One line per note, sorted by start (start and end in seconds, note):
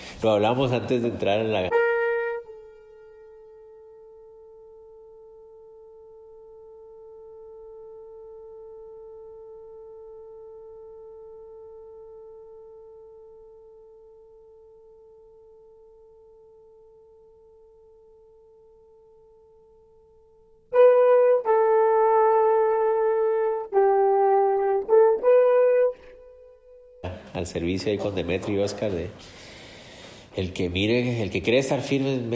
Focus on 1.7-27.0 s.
1.70 2.45 A#4
2.45 20.67 A4
20.71 21.44 B4
21.44 23.71 A4
23.71 24.85 G4
24.88 25.22 A4
25.22 25.98 B4